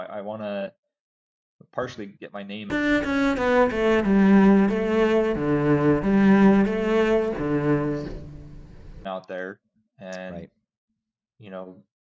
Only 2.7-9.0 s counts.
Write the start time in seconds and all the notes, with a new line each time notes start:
2.70 D4
3.04 C#4
3.37 B3
3.71 A3
4.04 G3
4.69 A3
5.35 D3
6.02 G3
6.65 A3
7.38 D3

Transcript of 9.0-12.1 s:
out there and right. you know